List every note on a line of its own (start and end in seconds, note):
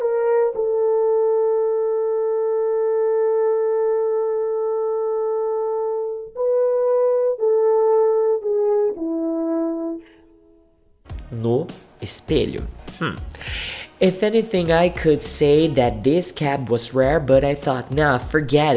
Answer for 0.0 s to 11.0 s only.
0.00 0.53 A#4
0.55 6.33 A4
6.35 7.38 B4
7.38 8.41 A4
8.41 8.94 G#4
8.96 10.01 E4